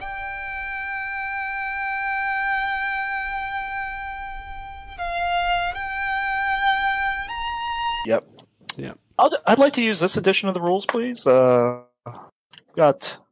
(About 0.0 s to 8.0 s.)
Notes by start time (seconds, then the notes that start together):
0.00 G5
4.98 F5
5.74 G5
7.28 A#5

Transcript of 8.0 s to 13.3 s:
Yep. Yeah. I'd, I'd like to use this edition of the rules, please. Uh, Got